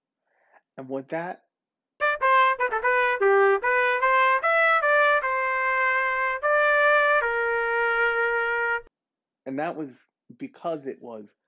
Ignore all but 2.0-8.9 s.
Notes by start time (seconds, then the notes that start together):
2.00 D5
2.21 C5
2.58 B4
2.71 A4
2.82 B4
3.20 G4
3.62 B4
4.00 C5
4.42 E5
4.81 D5
5.22 C5
6.42 D5
7.21 A#4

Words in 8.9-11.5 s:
and that was because it was